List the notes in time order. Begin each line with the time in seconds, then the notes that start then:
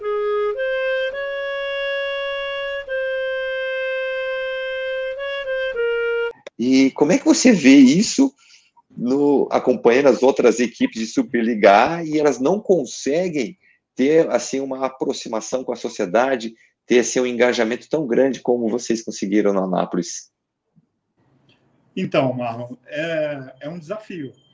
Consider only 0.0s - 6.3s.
0.00 G#4
0.54 C5
1.12 C#5
2.87 C5
5.17 C#5
5.45 C5
5.74 A#4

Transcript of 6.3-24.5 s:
E como é que você vê isso no, acompanhando as outras equipes de Superliga e elas não conseguem ter assim uma aproximação com a sociedade, ter assim, um engajamento tão grande como vocês conseguiram no Anápolis? Então, Marlon, é, é um desafio,